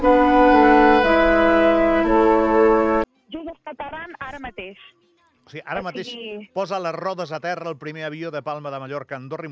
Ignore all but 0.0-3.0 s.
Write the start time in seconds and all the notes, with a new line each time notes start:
0.00 B3 D4 B4 F#5
0.51 A3
1.02 G#3 E4 E5
2.03 A3 A4 C#5